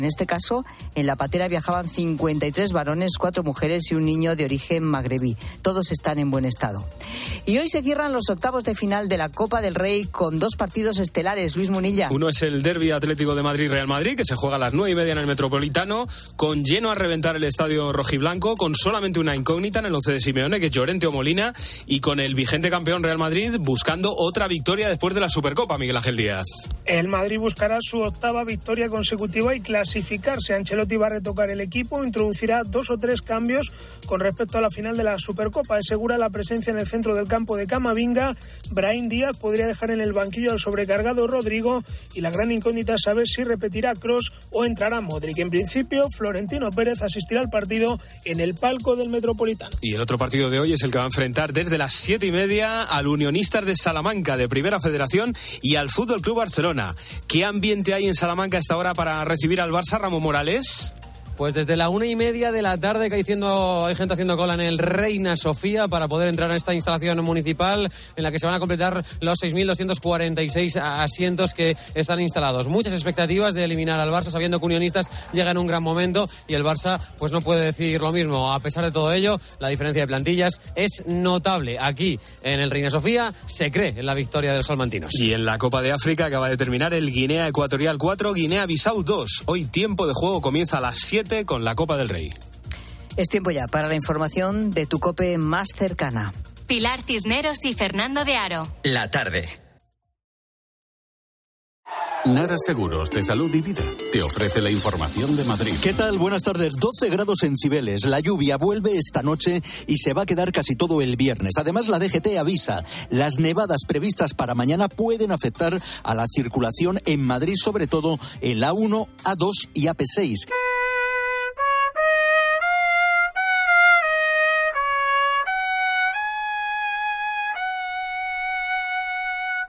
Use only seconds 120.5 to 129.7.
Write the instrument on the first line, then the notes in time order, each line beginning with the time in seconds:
trumpet
120.50 B4
121.57 C#5
121.95 D#5
122.60 F5
123.35 F#5
123.67 F5
124.01 D#5
124.74 C#5
125.45 F#5
126.13 G#5
127.55 F#5